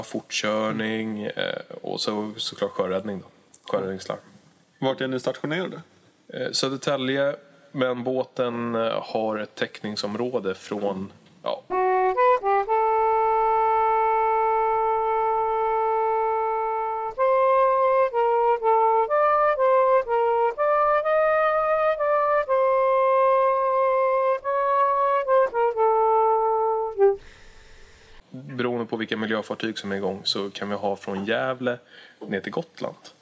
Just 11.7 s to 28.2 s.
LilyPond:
\new Staff \with { instrumentName = "saxophone" } { \time 4/4 \tempo 4 = 124 fis'4 b'8 g'8 a'2~ | a'1~ | a'2.~ a'16 c''8.~ | c''4~ c''16 ais'4 a'4 d''8.~ |
d''16 c''4 ais'4 d''4 dis''8.~ | dis''4~ dis''16 d''4 c''4.~ c''16~ | c''2~ c''16 cis''4.~ cis''16 | c''8 ais'8 a'2~ a'8 g'8 | }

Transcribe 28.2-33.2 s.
beroende på vilka miljöfartyg som är igång, så kan vi ha från Gävle ner till Gotland.